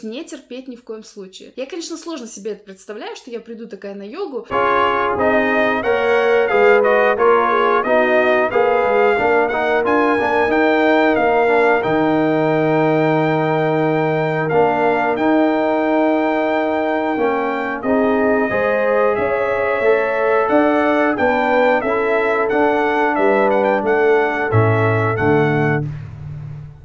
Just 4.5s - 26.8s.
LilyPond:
<<
  \new Staff \with { instrumentName = "trumpet" } { \time 4/4 \tempo 4 = 90 cis''4 dis''4 fis''4 f''8 dis''8 | cis''4 dis''4 f''4. fis''8 | gis''4 g''4 f''4 g''4~ | g''2. f''4 |
g''1 | dis''2 e''2 | fis''4 g''4 e''4 fis''4 | e''8 fis''16 g''16 fis''4 e''4 fis''4 | }
  \new Staff \with { instrumentName = "horn" } { \time 4/4 gis'2 cis''4 b'4 | ais'8 gis'8 fis'4 b'4 ais'4~ | ais'1~ | ais'1~ |
ais'1 | gis'4 c''4 cis''2 | d''4 b'4 a'2 | b'4 a'2. | }
  \new Staff \with { instrumentName = "trombone" } { \time 4/4 f'4 dis'4 ais'4 gis'8 fis'8 | f'4 dis'4 gis'4 d'8 dis'8 | f'8 d'8 dis'4. d'8 dis'4~ | dis'2. d'4 |
dis'2. cis'4 | dis'4 gis'2 a'4~ | a'4 d'4 e'4 d'4~ | d'2 cis'4 a4 | }
  \new Staff \with { instrumentName = "tuba" } { \time 4/4 cis'4 c'4 ais4 gis4 | ais4 b4 ais8 gis8 ais4 | d'8 ais8 dis'4 ais4 dis4~ | dis2. ais4 |
dis'2. ais4 | c'4 gis4 cis'4 a4 | d'4 b4 cis'4 d'4 | g4 a4 a,4 d4 | }
>>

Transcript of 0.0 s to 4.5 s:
не терпеть ни в коем случае. Я, конечно, сложно себе это представляю, что я приду такая на йогу,